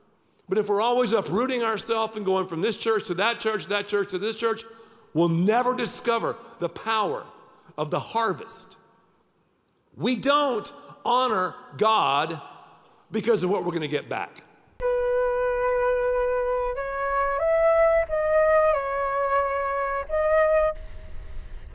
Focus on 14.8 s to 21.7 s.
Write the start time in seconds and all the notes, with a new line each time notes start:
14.80 B4
16.75 C#5
17.39 E5
18.08 D#5
18.73 C#5
20.08 D#5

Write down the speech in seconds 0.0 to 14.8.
But if we're always uprooting ourselves and going from this church to that church, to that church to this church, we'll never discover the power of the harvest. We don't honor God because of what we're going to get back.